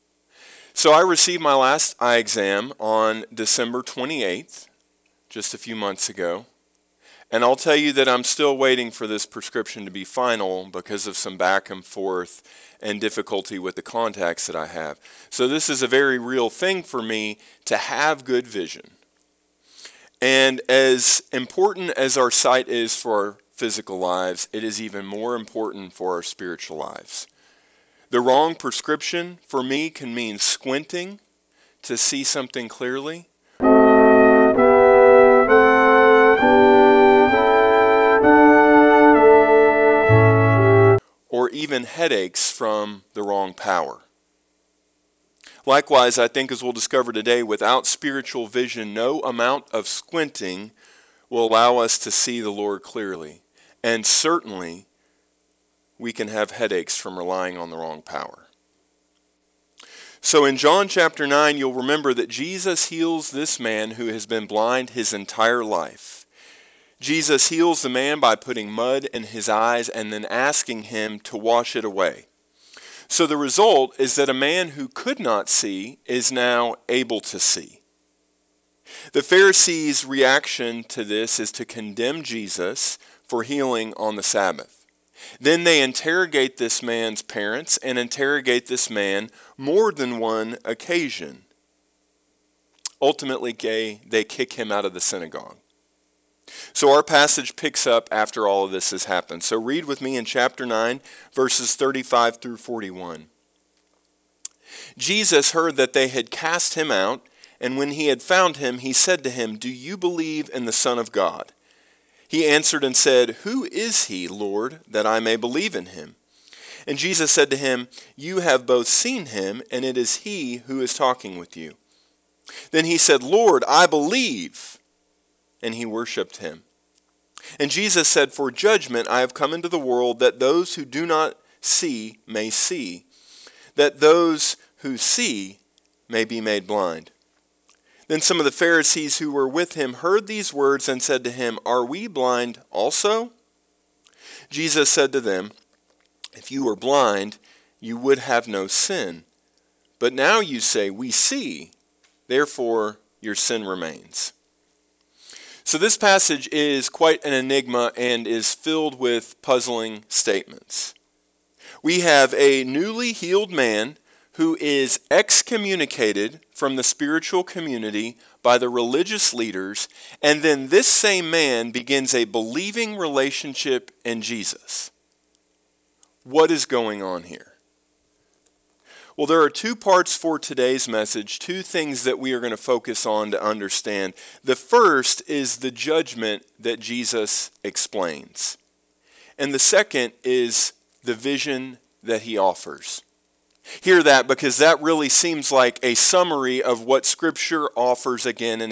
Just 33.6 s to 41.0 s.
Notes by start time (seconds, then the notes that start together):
33.60 A3 C4 F#4 D#5
34.54 B3 G4 E5
35.45 A3 C4 A4 F#5
36.36 B3 D4 G4 G5
37.28 C#4 E4 A4
38.21 D4 F#5
39.14 A3 E5
40.06 A2 C#4
40.55 G4